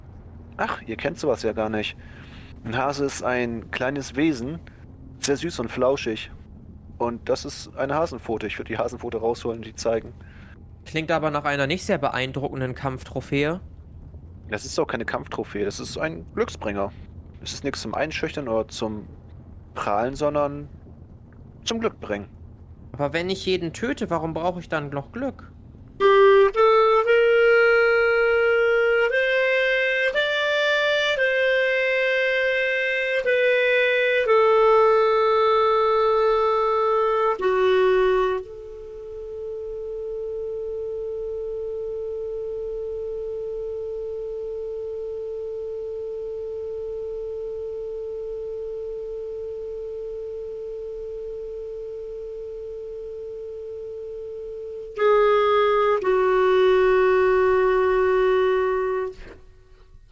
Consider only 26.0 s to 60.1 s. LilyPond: \new Staff \with { instrumentName = "clarinet" } { \time 4/4 \tempo 4 = 58 g'8 a'8 ais'2 c''4 | d''4 c''2 b'4 | a'2. fis'4 | a'1~ |
a'1~ | a'1~ | a'1 | gis'4 fis'2. | }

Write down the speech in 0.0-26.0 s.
Ach, ihr kennt sowas ja gar nicht. Ein Hase ist ein kleines Wesen, sehr süß und flauschig. Und das ist eine Hasenpfote. Ich würde die Hasenpfote rausholen und die zeigen. Klingt aber nach einer nicht sehr beeindruckenden Kampftrophäe. Das ist doch keine Kampftrophäe, das ist ein Glücksbringer. Es ist nichts zum Einschüchtern oder zum Prahlen, sondern zum Glück bringen. Aber wenn ich jeden töte, warum brauche ich dann noch Glück?